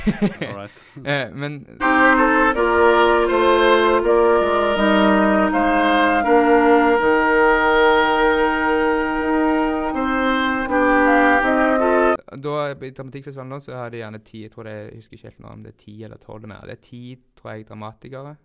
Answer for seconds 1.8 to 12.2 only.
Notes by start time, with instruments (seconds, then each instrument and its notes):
1.80 bassoon C4, clarinet D#4, oboe G4, flute C5
2.17 oboe A4
2.53 bassoon A#3, clarinet F4, oboe A#4, flute D5
3.26 bassoon A3, flute C5, oboe C5
4.03 bassoon A#3, oboe A#4, flute D5
4.40 bassoon G#3
4.75 bassoon G3, clarinet D#4, flute D#5
5.52 bassoon G#3, oboe C5, flute F5
6.22 bassoon A#3, clarinet D4, oboe A#4
6.98 bassoon D#3, clarinet D#4, flute G5
9.20 bassoon D#4
9.93 bassoon C4, oboe C5
10.67 bassoon B3, clarinet D4, oboe G4
11.05 flute F5
11.39 bassoon C4, clarinet D#4, flute D#5
11.79 clarinet F4, oboe A4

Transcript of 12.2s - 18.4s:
da, i Dramatikkfestivalen nå, så har de gjerne ti, jeg tror det jeg husker ikke helt nå om det er ti eller tolv mer. Det er ti, tror jeg, dramatikere.